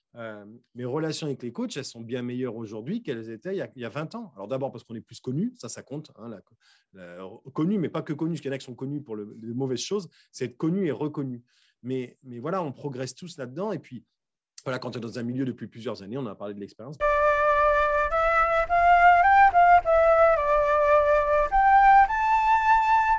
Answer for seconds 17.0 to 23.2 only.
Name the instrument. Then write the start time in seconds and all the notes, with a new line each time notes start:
flute
17.00 D5
18.10 E5
18.68 F5
19.23 G5
19.52 F5
19.84 E5
20.36 D5
21.51 G5
22.07 A5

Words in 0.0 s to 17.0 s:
Euh, mes relations avec les coachs, elles sont bien meilleures aujourd'hui qu'elles étaient il y, a, 20 ans. Alors d'abord parce qu'on est plus connus, ça, ça compte. Hein, connu, mais pas que connu, parce qu'il y en a qui sont connus pour le, les mauvaises choses, c'est être connu et reconnu. Mais, mais voilà, on progresse tous là-dedans. Et puis, voilà, quand tu es dans un milieu depuis plusieurs années, on a parlé de l'expérience,